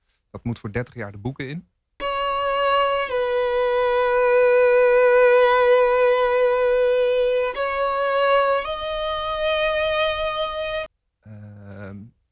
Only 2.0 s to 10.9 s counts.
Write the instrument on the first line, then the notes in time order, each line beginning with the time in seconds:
violin
2.00 C#5
3.09 B4
7.55 C#5
8.64 D#5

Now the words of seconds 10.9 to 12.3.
Ehm,